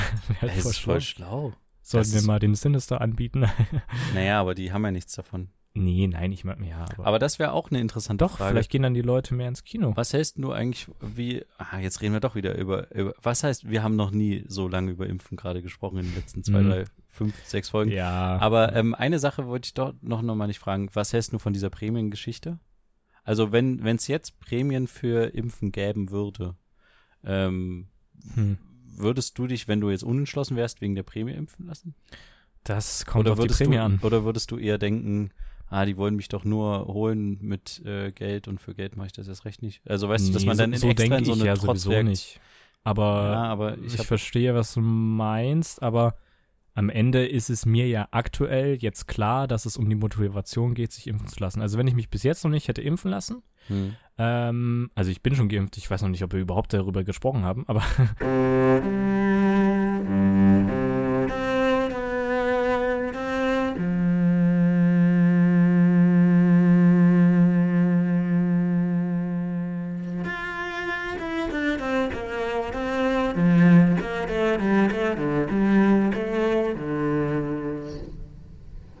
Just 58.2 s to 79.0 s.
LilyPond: \new Staff \with { instrumentName = "cello" } { \time 4/4 \tempo 4 = 97 c4 g2 g,4 | c4 c'4 b2 | c'4 f2.~ | f1~ |
f2.~ f8 f'8~ | f'4 e'8 d'8 c'8 ais4 c'8~ | c'8 f4 ais8 a8 g8 a8 d8 | g4 a4 d2 | }